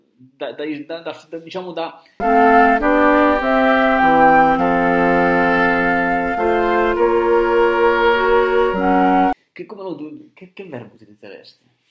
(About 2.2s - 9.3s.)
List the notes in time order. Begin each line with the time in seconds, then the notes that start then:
2.20 A3 C4 A4 F5
2.78 B3 D4 G4 D5
3.40 C4 E5
3.98 E3 G5
4.57 F3 A4 F5
6.35 A3 F4 C5
6.95 A#3 A#4 C#5
8.15 F#4
8.72 F#3 C#4 F#5